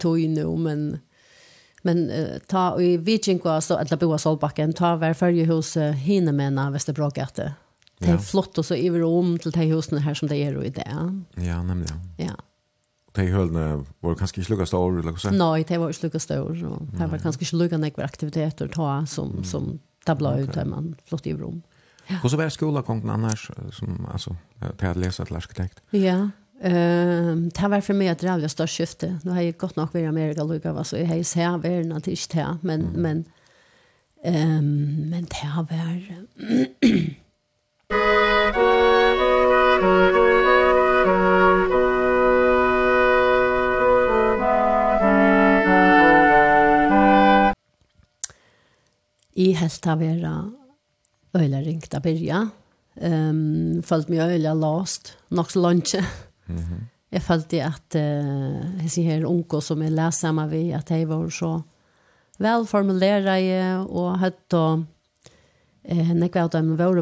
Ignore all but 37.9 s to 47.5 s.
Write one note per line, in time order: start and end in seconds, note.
37.90 38.54 G#3
37.90 38.49 G#4
37.90 38.52 B4
37.90 38.51 D#5
38.51 39.17 A#3
38.51 44.38 F#4
38.51 39.47 C#5
38.51 39.14 F#5
39.16 39.80 B3
39.16 39.78 D#5
39.48 39.80 B4
39.78 40.12 F#3
39.78 40.12 A#4
39.78 40.41 C#5
40.12 40.43 A#3
40.12 40.75 C#5
40.43 41.04 B3
40.43 41.04 D#5
40.75 41.06 B4
41.04 41.67 F#3
41.04 41.69 A#4
41.04 41.67 C#5
41.69 43.75 B2
41.69 44.99 B4
41.69 44.38 D#5
43.77 44.06 B3
44.06 44.36 A3
44.36 44.99 G#3
44.36 45.01 B3
44.36 45.65 E5
44.99 45.62 G3
44.99 45.61 C#4
44.99 46.88 A4
45.61 45.96 F#3
45.61 47.51 D4
45.61 46.89 F#5
45.96 46.27 E3
46.27 46.88 D3
46.88 47.51 G3
46.88 47.53 B4
46.88 47.52 G5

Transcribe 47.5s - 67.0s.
i helst har varit öjla ringt att börja. Ehm följt mig öjla last. Nog så långt. Mm -hmm. Jag följde att uh, jag ser här onko som är läsamma vid att det var så välformulerade och hade eh när kvar dem var